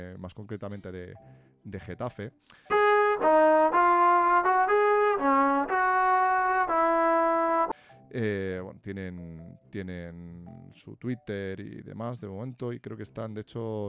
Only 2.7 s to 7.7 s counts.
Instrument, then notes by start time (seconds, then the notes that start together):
trombone
2.70 G#4
3.22 D#4
3.72 F4
4.44 F#4
4.67 G#4
5.18 C#4
5.69 F#4
6.68 E4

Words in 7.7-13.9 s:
Eh, tienen, tienen su Twitter y demás de momento y creo que están, de hecho,